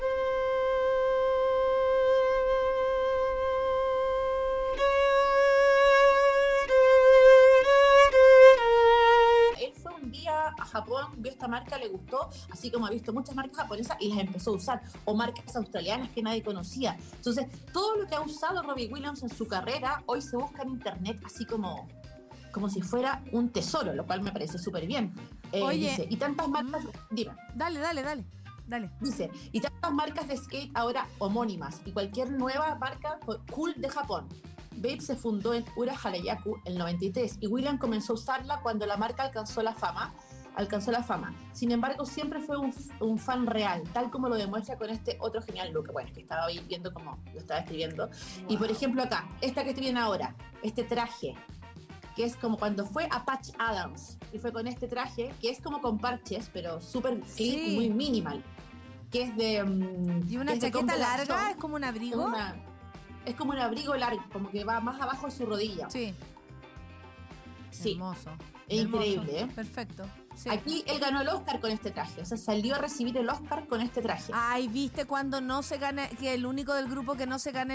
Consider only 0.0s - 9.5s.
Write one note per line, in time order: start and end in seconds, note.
0.00 4.76 C5
4.77 6.68 C#5
6.68 7.63 C5
7.64 8.11 C#5
8.11 8.57 C5
8.57 9.52 A#4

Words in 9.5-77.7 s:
Él fue un día a Japón, vio esta marca, le gustó, así como ha visto muchas marcas japonesas y las empezó a usar, o marcas australianas que nadie conocía. Entonces, todo lo que ha usado Robbie Williams en su carrera hoy se busca en internet, así como, como si fuera un tesoro, lo cual me parece súper bien. Eh, Oye. dice, y tantas marcas, dime. Dale, dale, dale. Dale. Dice, y tantas marcas de skate ahora homónimas y cualquier nueva marca co- cool de Japón. Babe se fundó en Ura Harayaku en el 93 y William comenzó a usarla cuando la marca alcanzó la fama. Alcanzó la fama. Sin embargo, siempre fue un, un fan real, tal como lo demuestra con este otro genial look. Bueno, es que estaba viendo cómo lo estaba escribiendo. Y por ejemplo, acá, esta que estoy viendo ahora, este traje, que es como cuando fue a Patch Adams y fue con este traje, que es como con parches, pero súper Sí. muy minimal. Que es de. mm, Y una es chaqueta larga, es como un Es abrigo. una- es como un abrigo largo, como que va más abajo de su rodilla. Sí, Sí. hermoso. Es Hermoso. increíble, ¿eh? Perfecto. Sí. Aquí él ganó el Oscar con este traje, o sea, salió a recibir el Oscar con este traje. Ay, viste cuando no se gana, que el único del grupo que no se gana